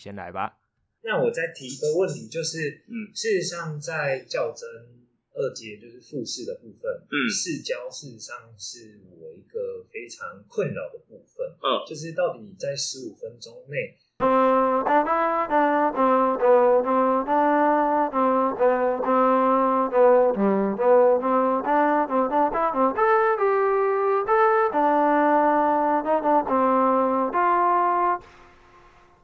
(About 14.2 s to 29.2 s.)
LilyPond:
\new Staff \with { instrumentName = "trombone" } { \time 4/4 \tempo 4 = 137 c'4. d'8 e'4 d'4 | c'4 b4 c'4 d'4~ | d'4 c'4 b4 c'4~ | c'4 b4 g4 b4 |
c'4 d'4 c'8 d'8 e'8 c'8 | a'4 g'2 a'4 | d'2. dis'8 d'8 | c'2 f'2 | }